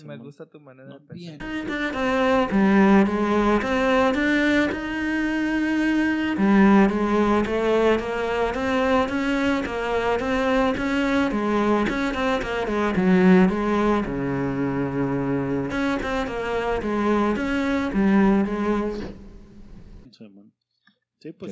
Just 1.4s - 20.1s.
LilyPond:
\new Staff \with { instrumentName = "cello" } { \time 4/4 \tempo 4 = 109 dis'8 d'8 c'4 g4 gis4 | c'4 d'4 dis'2~ | dis'4 g4 gis4 a4 | ais4 c'4 cis'4 ais4 |
c'4 cis'4 gis4 cis'8 c'8 | ais8 gis8 fis4 gis4 cis4~ | cis2 cis'8 c'8 ais4 | gis4 cis'4 g4 gis4 | }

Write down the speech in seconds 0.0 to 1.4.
Me man. gusta tu manera No, de pensar.